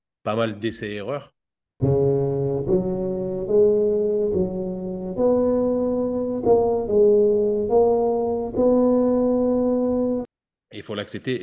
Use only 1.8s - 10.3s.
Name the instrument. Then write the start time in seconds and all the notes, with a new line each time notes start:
tuba
1.81 C#3
2.67 F#3
3.47 G#3
4.33 F#3
5.16 B3
6.45 A#3
6.87 G#3
7.69 A#3
8.56 B3